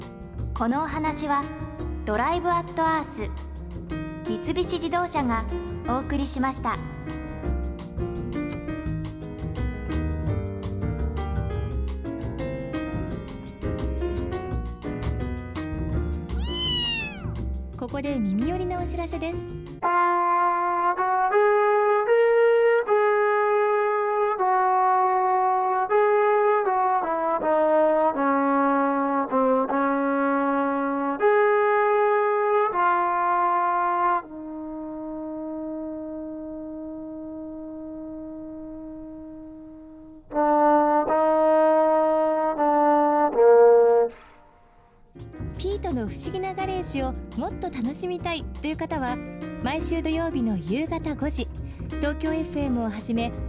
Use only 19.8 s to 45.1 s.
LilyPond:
\new Staff \with { instrumentName = "trombone" } { \time 4/4 \tempo 4 = 79 f'4. fis'8 gis'4 ais'4 | gis'2 fis'2 | gis'4 fis'8 e'8 dis'4 cis'4~ | cis'8 c'8 cis'2 gis'4~ |
gis'4 f'2 dis'4~ | dis'1~ | dis'2. d'4 | dis'2 d'4 ais4 | }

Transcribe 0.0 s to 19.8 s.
このお話はドライブアットアース三菱自動車がお送りしました。ここで耳寄りなお知らせです